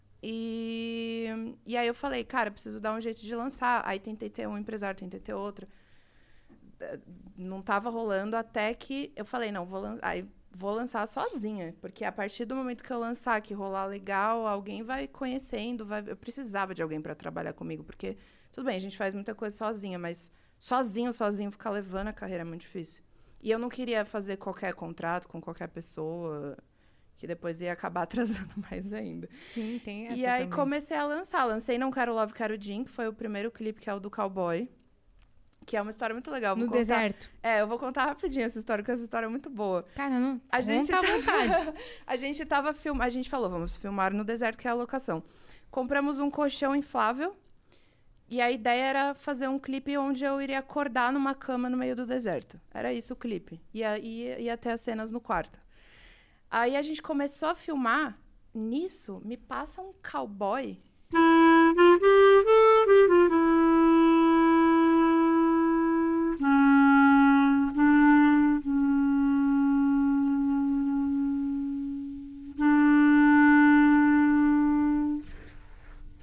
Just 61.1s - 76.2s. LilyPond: \new Staff \with { instrumentName = "clarinet" } { \time 4/4 \tempo 4 = 136 e'4. f'8 g'4 a'4 | g'8 f'8 e'2.~ | e'1 | cis'2. d'4~ |
d'4 cis'2.~ | cis'1~ | cis'2 d'2~ | d'1 | }